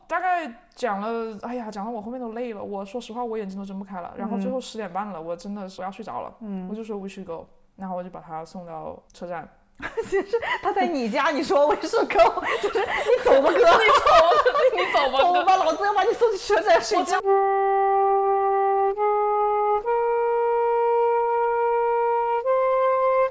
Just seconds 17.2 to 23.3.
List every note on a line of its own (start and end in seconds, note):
17.20 18.94 G4
18.94 19.80 G#4
19.83 22.43 A#4
22.43 23.30 C5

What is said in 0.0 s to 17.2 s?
大概讲了，哎呀，讲到我后面都累了。我说实话，我眼睛都睁不开了。然后最后十点半了，我真的是要睡着了。嗯，我就说 we should go，然后我就把他送到车站。其实他在你家，你说我是狗，就是你走吧哥，你走吧，你走吧，走吧，老子要把你送去车站睡觉。